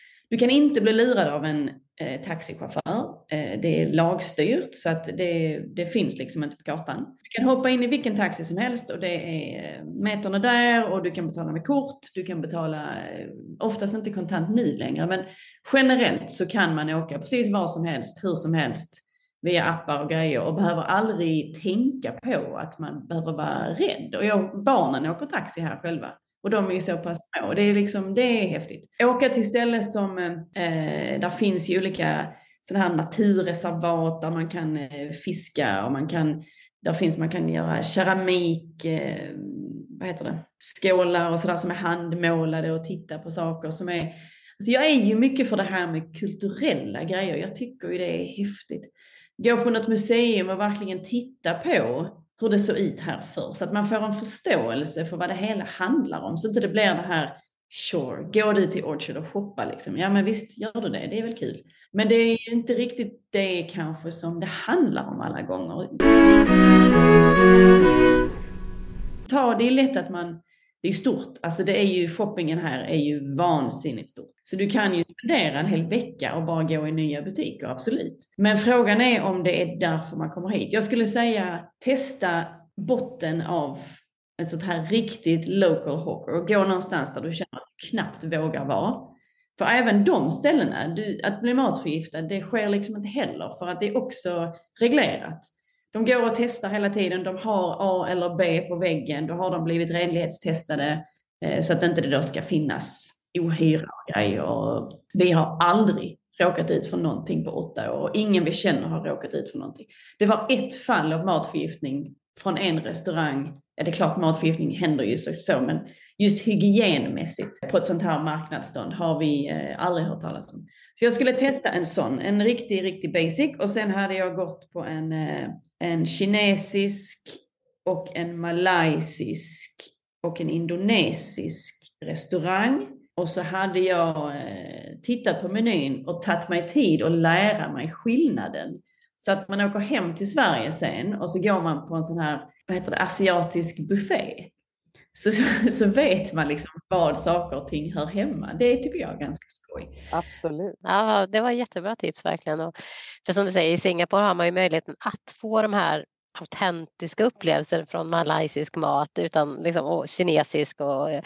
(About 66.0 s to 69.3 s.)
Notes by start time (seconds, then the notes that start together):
66.00 A3 C#4 E4 C#5
66.22 G#3
66.45 F#3 B3 D#4 D#5
66.90 E3 G#4 C#5
67.36 F#3 A#3 F#4
67.80 B2 D#4 B4